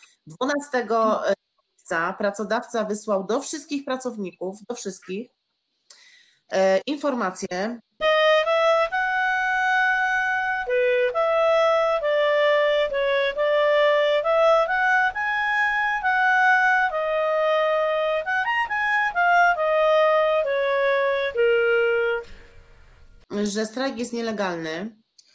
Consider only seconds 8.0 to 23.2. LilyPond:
\new Staff \with { instrumentName = "clarinet" } { \time 4/4 \tempo 4 = 135 dis''4 e''4 fis''2~ | fis''2 b'4 e''4~ | e''4 d''2 cis''4 | d''2 e''4 fis''4 |
gis''2 fis''2 | dis''2. fis''8 ais''8 | gis''4 f''4 dis''2 | cis''2 ais'2 | }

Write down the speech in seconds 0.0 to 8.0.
12 lipca pracodawca wysłał do wszystkich pracowników, do wszystkich e, informację,